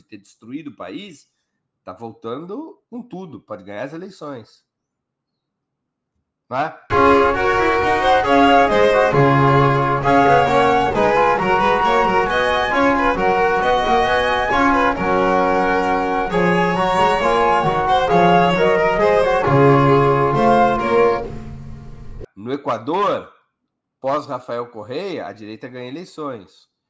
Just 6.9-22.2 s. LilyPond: <<
  \new Staff \with { instrumentName = "flute" } { \time 4/4 \tempo 4 = 134 cis''2 fis''4 f''4 | dis''4 cis''2 f''4 | fis''4 gis''4 ais''2 | gis''2 fis''2 |
gis''2 fis''2~ | fis''4 gis''4 ais''4 gis''4 | fis''4 f''4 dis''4. cis''8~ | cis''2 f''4 cis''4 | }
  \new Staff \with { instrumentName = "violin" } { \time 4/4 gis'4 ais'4. c''8 cis''4 | c''4 gis'2 cis''4~ | cis''4 b'4 ais'8 b'8 cis''8 ais'8 | dis''4 cis''8 b'8 ais'4 dis''4~ |
dis''4 cis''8 b'8 ais'2~ | ais'4 cis''2.~ | cis''8 c''8 cis''4. ais'8 c''4 | gis'2 c''4 ais'4 | }
  \new Staff \with { instrumentName = "trombone" } { \time 4/4 f'4 fis'2 gis'4~ | gis'8 fis'8 f'2 gis'4 | cis'4 dis'8 f'8 fis'2~ | fis'4 f'4 fis'2~ |
fis'4 f'4 cis'2~ | cis'4 gis'4 fis'4 f'4 | fis'4 gis'4 ais'4 gis'8 fis'8 | f'1 | }
  \new Staff \with { instrumentName = "double bass" } { \time 4/4 cis'4 fis'8 e'8 dis'4 cis'4 | gis4 cis2 cis'8 b8 | ais4 gis4 fis8 gis8 ais8 fis8 | b4 cis'4 fis4 b8 ais8 |
b4 cis'4 fis2~ | fis4 f4 fis8 gis8 ais4 | dis4 f4 fis4 gis4 | cis2 a4 ais4 | }
>>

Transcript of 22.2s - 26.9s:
No Equador, Pós-Rafael Correia, a direita ganha eleições.